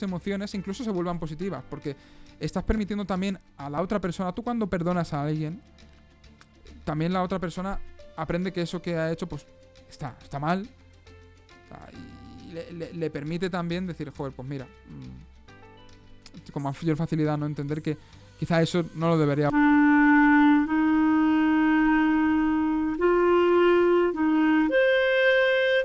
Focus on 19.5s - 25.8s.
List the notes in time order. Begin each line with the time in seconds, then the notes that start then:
19.50 D4
20.65 D#4
22.98 F4
24.13 D#4
24.69 C5